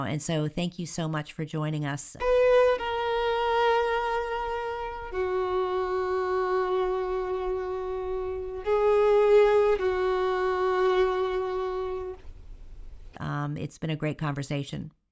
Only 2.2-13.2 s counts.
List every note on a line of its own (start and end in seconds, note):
2.20 2.78 B4
2.78 5.11 A#4
5.11 8.64 F#4
8.64 9.79 G#4
9.79 12.14 F#4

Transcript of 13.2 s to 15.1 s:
Um, it's been a great conversation.